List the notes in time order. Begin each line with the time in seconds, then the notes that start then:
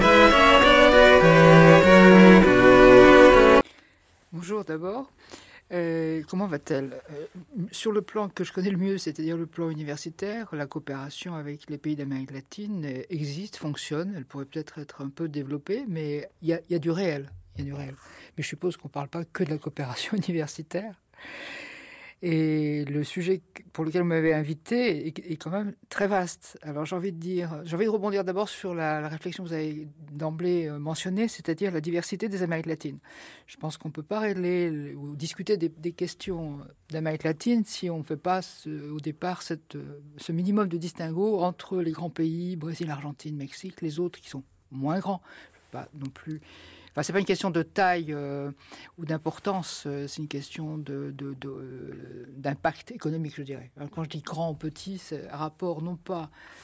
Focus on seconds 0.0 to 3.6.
0.00 G#3 E4 B4 E5
0.30 A#3 C#4 C#5
0.59 B3 D4 D5
0.91 F#4 B4
1.20 E3 G4 C#5
1.82 F#3 F#4 A#4
2.12 E4
2.42 B2 D4 F#4 B4
3.06 B3
3.32 A3 C#4